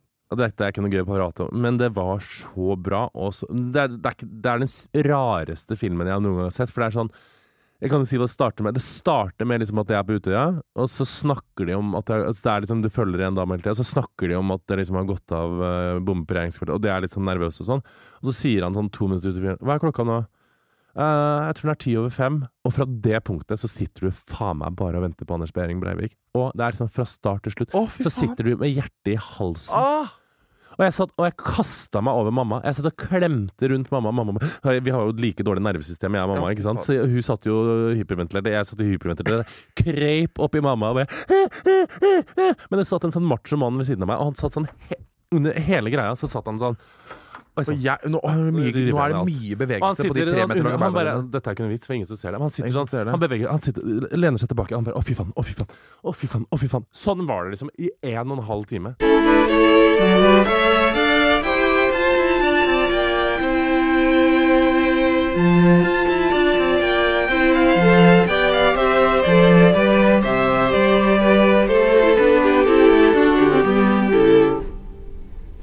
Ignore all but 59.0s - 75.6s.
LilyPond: <<
  \new Staff \with { instrumentName = "violin" } { \time 4/4 \tempo 4 = 123 a'8 b'8 cis''4 d''4 e''4 | f''4 g''4 a''2 | g''1~ | g''4 a''2. |
g''4. f''4. g''8 f''8 | e''4 d''2 e''4 | d''2 c''4 b'4 | a'4. g'4. a'4 | }
  \new Staff \with { instrumentName = "violin" } { \time 4/4 e'4 a'4. b'8 cis''4 | d''4 c''2 d''4~ | d''4 c''2.~ | c''2. d''4~ |
d''4 c''2 d''4 | c''2 b'4 c''4~ | c''4 b'4 a'4. g'8~ | g'4 fis'4 g'2 | }
  \new Staff \with { instrumentName = "viola" } { \time 4/4 cis'8 d'8 e'4 fis'4 a'4~ | a'4 g'4 f'2~ | f'4 e'2.~ | e'4 f'2.~ |
f'4 e'4 a'4 g'4~ | g'4 a'4 g'2~ | g'2~ g'8 fis'16 e'16 d'4 | e'4 d'8. c'16 b4 e'4 | }
  \new Staff \with { instrumentName = "cello" } { \time 4/4 a2 fis8 g8 a4 | d'4 e'4 f'8 e'8 d'8 c'8 | ais4 c'2.~ | c'4 f4 f'8 e'8 d'8 c'8 |
ais4 c'4 f4 b4 | c'4 f4 g4 c4 | g2 a4 b4 | c'8 a8 d'8 d8 g4 cis4 | }
>>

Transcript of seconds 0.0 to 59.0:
og Dette er ikke noe gøy prate om, men det var så bra. Og så, det, er, det, er det er den rareste filmen jeg noen gang har sett. For det er sånn Jeg kan jo si hva det starter med. Det starter med liksom at jeg er på Utøya, og så snakker de om at det, altså det er liksom, Du følger en dame hele tida, så snakker de om at det liksom har gått av uh, bombe på regjeringskvartalet, og det er litt sånn nervøst og sånn. Og så sier han sånn to minutter ut i filmen Hva er klokka nå? «Eh, jeg tror den er ti over fem. Og fra det punktet så sitter du faen meg bare og venter på Anders Behring Breivik. Og det er liksom fra start til slutt. oh, Så sitter du med hjertet i halsen. Ah! Og jeg satt og jeg kasta meg over mamma. Jeg satt og klemte rundt mamma. mamma. Vi har jo et like dårlig nervesystem, jeg og mamma. Ikke sant? Så hun satt jo hyperventilert hyperventilerte. Jeg satt hyperventilerte. Kreip oppi mamma og bare Men det satt en sånn macho mann ved siden av meg, og han satt sånn Under hele greia så satt han sånn Og jeg, nå, er det mye, nå er det mye bevegelse på de tre meter lange beina. Dette er ikke noe vits, for ingen som ser det. Men han sitter sånn, han, han beveger Han sitter, lener seg tilbake. Han bare Å, fy faen. Å, fy faen. Å, fy faen. Å, fy faen. Sånn var det liksom i en og en halv time.